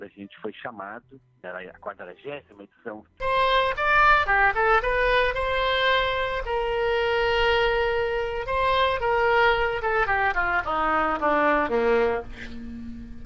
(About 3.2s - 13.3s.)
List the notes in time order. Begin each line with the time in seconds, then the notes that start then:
3.20 C5
3.77 D5
4.26 G4
4.54 A4
4.82 B4
5.34 C5
6.45 A#4
8.46 C5
9.00 A#4
9.81 A4
10.06 G4
10.34 F4
10.65 D#4
11.20 D4
11.69 A#3